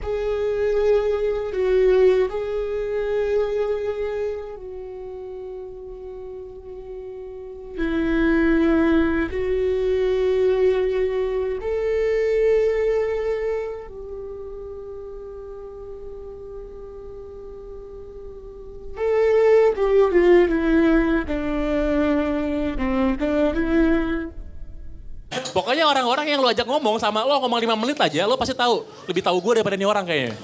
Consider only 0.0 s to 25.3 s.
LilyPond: \new Staff \with { instrumentName = "viola" } { \time 4/4 \tempo 4 = 79 gis'2 fis'4 gis'4~ | gis'2 fis'2~ | fis'2~ fis'16 e'4.~ e'16~ | e'16 fis'2. a'8.~ |
a'2~ a'16 g'4.~ g'16~ | g'1~ | g'4 a'4 g'8 f'8 e'4 | d'2 c'8 d'8 e'4 | }